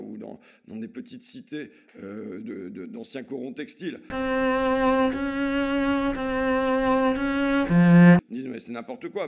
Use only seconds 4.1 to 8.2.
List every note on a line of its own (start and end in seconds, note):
4.10 5.12 C4
5.13 6.14 C#4
6.15 7.16 C4
7.16 7.66 C#4
7.69 8.19 F3